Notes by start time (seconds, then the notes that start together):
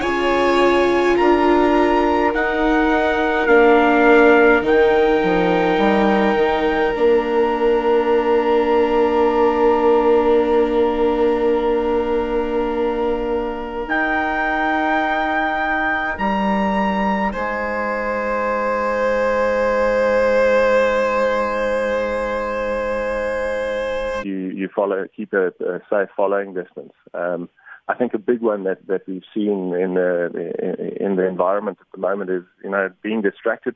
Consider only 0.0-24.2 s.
0.00 C#3 F4 C#5 G#5
1.16 D4 A#4 A#5
2.34 D#4 F#5
3.46 A#3 D4 F5
4.61 D#3 D#4 G5
5.23 F3
5.77 G3
6.34 D#3
6.94 A#3 D4 F5
13.86 D#4 G5
16.18 G3 A#5
17.31 G#3 C5 G#5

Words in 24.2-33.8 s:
you, you follow, keep a, a safe following distance. Um, I think a big one that, that we've seen in the in the environment at the moment is you know being distracted